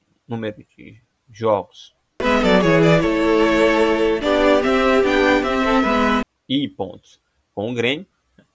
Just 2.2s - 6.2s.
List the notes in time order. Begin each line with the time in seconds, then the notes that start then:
2.20 G#3 B3 B4 E5
2.40 F#3 A4 D5
2.60 E3 E4 G#4 C#5
2.82 D5
3.00 A3 A4 C#5
4.20 B3 D4 G4 D5
4.61 C4 E5
5.03 B3 D4 G5
5.43 C4 E5
5.64 A4
5.82 G#3 B3 B4